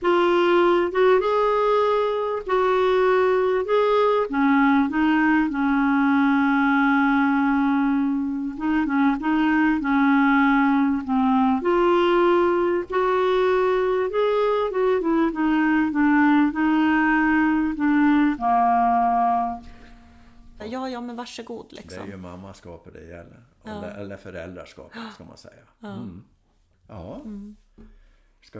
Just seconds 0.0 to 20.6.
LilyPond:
\new Staff \with { instrumentName = "clarinet" } { \time 4/4 \tempo 4 = 98 f'4. fis'8 gis'2 | fis'2 gis'4 cis'4 | dis'4 cis'2.~ | cis'2 dis'8 cis'8 dis'4 |
cis'2 c'4 f'4~ | f'4 fis'2 gis'4 | fis'8 e'8 dis'4 d'4 dis'4~ | dis'4 d'4 ais2 | }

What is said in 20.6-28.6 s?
här, ja, ja, men varsågod Det är liksom. ju mammaskapet det gäller. Eller, eller föräldraskapet ska man säga. Mm. Ja. Ska